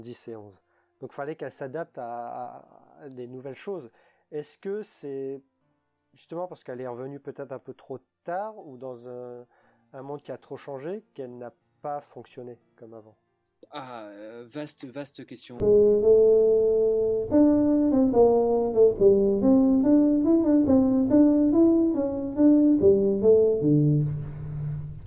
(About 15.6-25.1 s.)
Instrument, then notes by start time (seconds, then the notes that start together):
tuba
15.60 G#3
16.01 A3
17.30 D4
17.91 C4
18.13 A#3
18.73 A3
18.99 G3
19.41 C4
19.83 D4
20.24 E4
20.43 D4
20.66 C4
21.10 D4
21.52 E4
21.94 C#4
22.36 D4
22.81 G3
23.21 A3
23.61 D3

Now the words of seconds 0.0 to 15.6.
10 et 11. Donc fallait qu'elle s'adapte à, à, des nouvelles choses. Est-ce que c'est justement parce qu'elle est revenue peut-être un peu trop tard ou dans un, un monde qui a trop changé qu'elle n'a pas fonctionné comme avant? Ah, euh, vaste, vaste question.